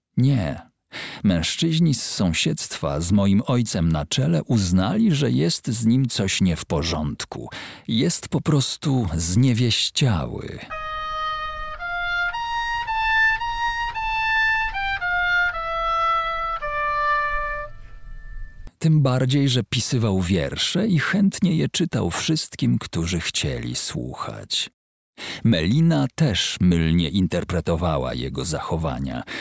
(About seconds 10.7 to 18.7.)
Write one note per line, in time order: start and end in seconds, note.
10.70 11.77 D#5
11.79 12.32 F5
12.32 12.86 A#5
12.86 13.39 A5
13.39 13.93 A#5
13.94 14.73 A5
14.73 14.99 G5
15.00 15.52 F5
15.52 16.60 E5
16.61 17.68 D5